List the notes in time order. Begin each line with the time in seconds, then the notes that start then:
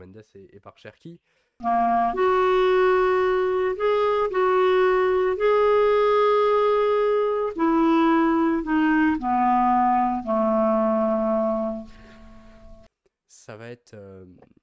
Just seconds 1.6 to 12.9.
1.60 A#3
2.13 F#4
3.76 G#4
4.30 F#4
5.36 G#4
7.55 E4
8.63 D#4
9.18 B3
10.23 A3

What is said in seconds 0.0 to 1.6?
Mendes et, et par Cherki.